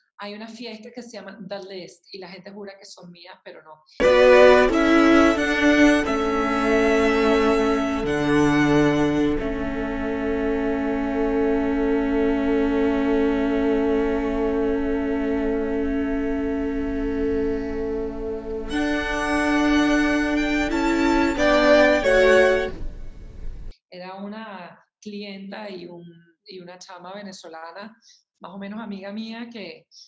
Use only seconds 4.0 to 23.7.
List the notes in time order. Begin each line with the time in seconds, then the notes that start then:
4.00 B3 F#4 B4 D5
4.68 C#4 E4 A4 E5
5.35 D4 F#5
6.04 A3 C#4 E5
8.03 D3 D4 F#5
9.37 A3 C#4 E5
18.69 D4 F#5
20.36 G5
20.68 C#4 E4 A5
21.36 B3 D4 D5 G5
22.01 A3 F#4 C#5 F#5